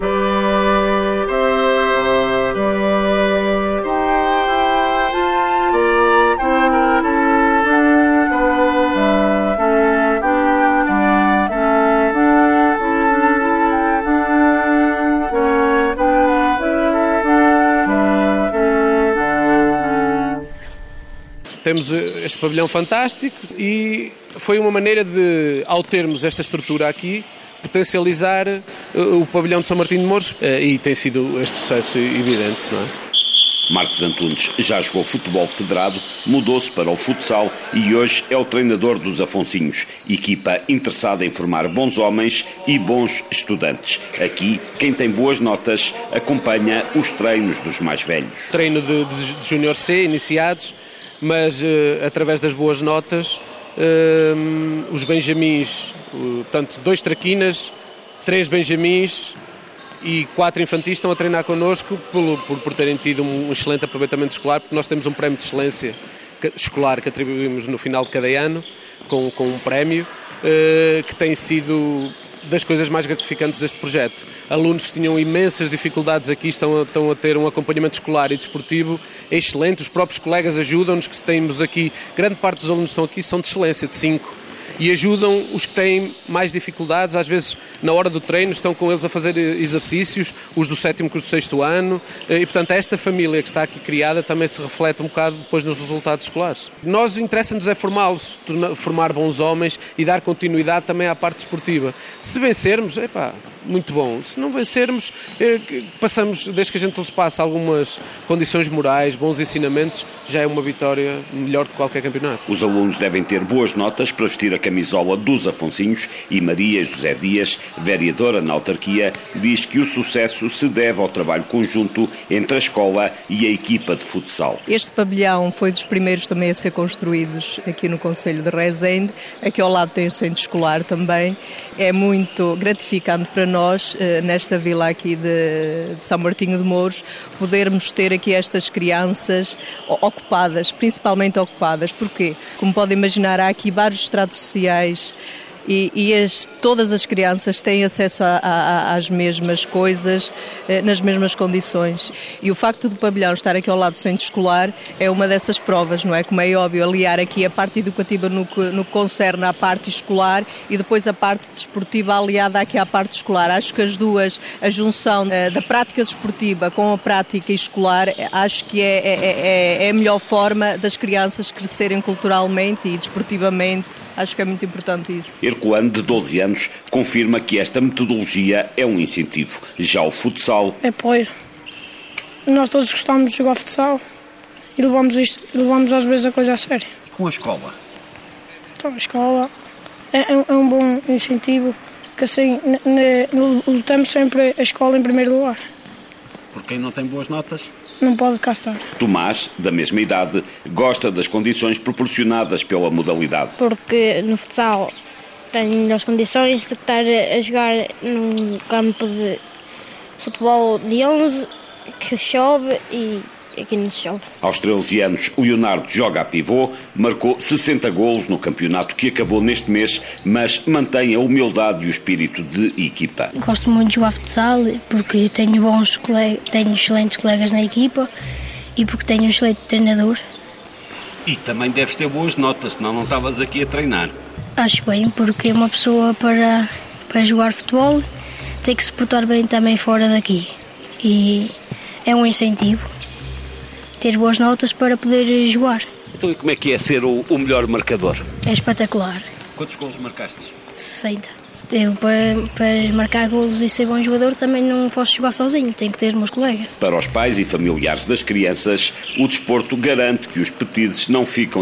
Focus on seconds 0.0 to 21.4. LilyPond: <<
  \new Staff \with { instrumentName = "flute" } { \time 4/4 \tempo 4 = 94 d''2 e''2 | d''2 g''2 | a''4 ais''4 g''4 a''4 | fis''2 e''2 |
g''4 fis''4 e''4 fis''4 | a''4. g''8 fis''2~ | fis''4 g''8 fis''8 e''4 fis''4 | e''2 fis''2 | }
  \new Staff \with { instrumentName = "oboe" } { \time 4/4 b'2 c''2 | b'2 c''2~ | c''4 d''4 c''8 ais'8 a'4~ | a'4 b'2 a'4 |
g'4 d''4 a'2~ | a'1 | cis''4 b'4. a'4. | b'4 a'2. | }
  \new Staff \with { instrumentName = "clarinet" } { \time 4/4 g'1~ | g'1 | f'2 e'2 | d'2. cis'4 |
d'2 cis'4 d'4 | e'8 d'8 e'4 d'2 | cis'4 d'4 e'4 d'4~ | d'4 cis'4 d'4 cis'4 | }
  \new Staff \with { instrumentName = "bassoon" } { \time 4/4 g2 c'4 c4 | g2 dis'4 e'4 | f'4 ais4 c'4 cis'4 | d'4 b4 g4 a4 |
b4 g4 a4 d'4 | cis'2 d'2 | ais4 b4 cis'4 d'4 | g4 a4 d2 | }
>>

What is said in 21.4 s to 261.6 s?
Temos eh, este pavilhão fantástico e foi uma maneira de, ao termos esta estrutura aqui, potencializar eh, o pavilhão de São Martinho de Mouros eh, e tem sido este sucesso evidente, não é? Marcos Antunes já jogou futebol federado, mudou-se para o futsal e hoje é o treinador dos Afonsinhos, equipa interessada em formar bons homens e bons estudantes. Aqui, quem tem boas notas acompanha os treinos dos mais velhos. Treino de, de, de Júnior C, iniciados, mas uh, através das boas notas, uh, os benjamins, uh, dois traquinas, três benjamins, e quatro infantis estão a treinar connosco por, por, por terem tido um excelente aproveitamento escolar, porque nós temos um prémio de excelência escolar que atribuímos no final de cada ano, com, com um prémio, eh, que tem sido das coisas mais gratificantes deste projeto. Alunos que tinham imensas dificuldades aqui estão a, estão a ter um acompanhamento escolar e desportivo excelente. Os próprios colegas ajudam-nos, que temos aqui, grande parte dos alunos que estão aqui são de excelência, de 5 e ajudam os que têm mais dificuldades. Às vezes, na hora do treino, estão com eles a fazer exercícios, os do sétimo com os do sexto ano. Eh, e, portanto, esta família que está aqui criada também se reflete um bocado depois nos resultados escolares. Nós interessa-nos é formá-los, formar bons homens e dar continuidade também à parte esportiva. Se vencermos, epá, muito bom. Se não vencermos, eh, passamos, desde que a gente lhes passa algumas condições morais, bons ensinamentos, já é uma vitória melhor que qualquer campeonato. Os alunos devem ter boas notas para vestir a camisola dos Afonsinhos e Maria José Dias, vereadora na autarquia, diz que o sucesso se deve ao trabalho conjunto entre a escola e a equipa de futsal. Este pavilhão foi dos primeiros também a ser construídos aqui no Conselho de Rezende. Aqui ao lado tem o centro escolar também. É muito gratificante para nós, eh, nesta vila aqui de, São Martinho de Mouros, podermos ter aqui estas crianças ocupadas, principalmente ocupadas. Porquê? Como pode imaginar, há aqui vários estratos sociais e, e as, todas as crianças têm acesso a, a, às mesmas coisas, eh, nas mesmas condições. E o facto do pavilhão estar aqui ao lado do centro escolar é uma dessas provas, não é? Como é óbvio, aliar aqui a parte educativa no que, no que concerne à parte escolar e depois a parte desportiva aliada aqui à parte escolar. Acho que as duas, a junção eh, da prática desportiva com a prática escolar, acho que é, é, é, é a melhor forma das crianças crescerem culturalmente e desportivamente Acho que é muito importante isso. Herculano, de 12 anos, confirma que esta metodologia é um incentivo. Já o futsal. É pois. Nós todos gostamos de jogar futsal e levamos, isto, levamos às vezes a coisa a sério. Com a escola? Então, a escola é, é, é um bom incentivo, que assim lutamos sempre a escola em primeiro lugar. Por quem não tem boas notas? Não pode cá estar. Tomás, da mesma idade, gosta das condições proporcionadas pela modalidade. Porque no futsal tenho as condições de estar a jogar num campo de futebol de 11 que chove e aqui no chão. Aos 13 anos, o Leonardo joga a pivô, marcou 60 golos no campeonato que acabou neste mês, mas mantém a humildade e o espírito de equipa. Gosto muito de jogar futsal porque tenho bons colegas, tenho excelentes colegas na equipa e porque tenho um excelente treinador. E também deves ter boas notas, senão não estavas aqui a treinar. Acho bem, porque uma pessoa para, para jogar futebol tem que se portar bem também fora daqui. E é um incentivo ter boas notas para poder jogar. Então e como é que é ser o, o melhor marcador? É espetacular. Quantos gols marcaste? 60. Eu, para, para marcar golos e ser bom jogador, também não posso jogar sozinho, tenho que ter os meus colegas. Para os pais e familiares das crianças, o desporto garante que os petizes não ficam